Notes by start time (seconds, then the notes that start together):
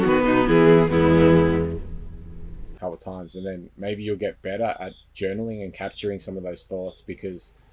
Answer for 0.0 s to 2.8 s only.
0.00 D#3 B3 F#4
0.07 B4
0.23 B2 D#4
0.47 E3 E4 G#4
0.88 E2 G#3 B3 E4